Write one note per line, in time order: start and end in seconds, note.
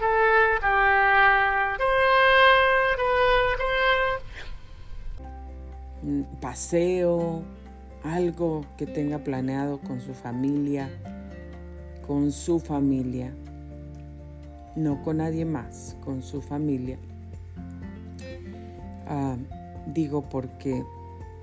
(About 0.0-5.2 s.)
0.00 0.59 A4
0.62 1.79 G4
1.79 2.97 C5
2.97 3.57 B4
3.58 4.18 C5